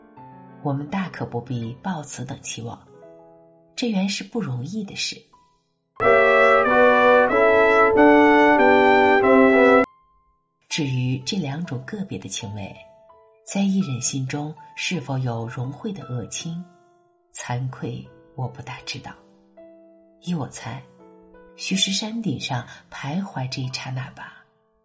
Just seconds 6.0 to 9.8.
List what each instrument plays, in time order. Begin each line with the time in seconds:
6.00 tuba A#3, trombone G4, horn C#5, trumpet E5
6.64 tuba B3, trombone F#4, horn B4, trumpet D5
7.28 tuba C#4, trombone E4, horn A4, trumpet E5
7.95 trombone D4, tuba D4, trumpet F#5
8.55 tuba B3, horn G4, trumpet G5
9.20 trombone C4, tuba C4, trumpet E5
9.53 trombone B3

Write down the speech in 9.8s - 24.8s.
至于这两种个别的情味，在一人心中是否有融汇的恶清，惭愧我不大知道。依我猜，许是山顶上徘徊这一刹那吧，